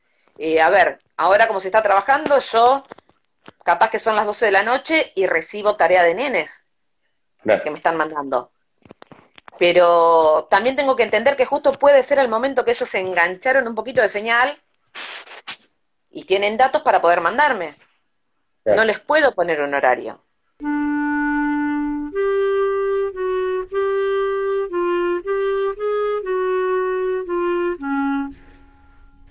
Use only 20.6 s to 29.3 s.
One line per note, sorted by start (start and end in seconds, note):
20.60 22.12 D4
22.12 23.12 G4
23.12 23.63 F#4
23.71 24.69 G4
24.69 25.20 F4
25.23 25.74 G4
25.76 26.22 G#4
26.22 27.24 F#4
27.24 27.76 F4
27.77 28.28 C#4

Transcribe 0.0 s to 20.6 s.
Eh, a ver, ahora como se está trabajando, yo capaz que son las 12 de la noche y recibo tarea de nenes que me están mandando. Pero también tengo que entender que justo puede ser el momento que ellos se engancharon un poquito de señal y tienen datos para poder mandarme. No les puedo poner un horario.